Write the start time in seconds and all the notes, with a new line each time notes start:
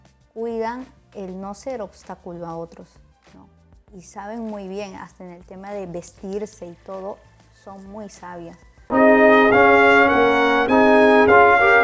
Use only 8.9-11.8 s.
8.90 C4 D#4 G#4 D#5
9.51 C#4 F5
10.07 A#3 A#4 F#5
10.67 C4 D#4 G#4 G#5
11.26 C#4 F4 F5
11.59 G4 A#4